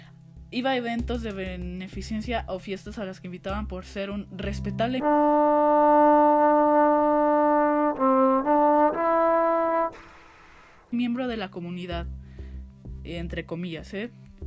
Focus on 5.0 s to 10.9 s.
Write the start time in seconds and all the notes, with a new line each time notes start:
5.00 D4
7.95 C4
8.43 D4
8.93 E4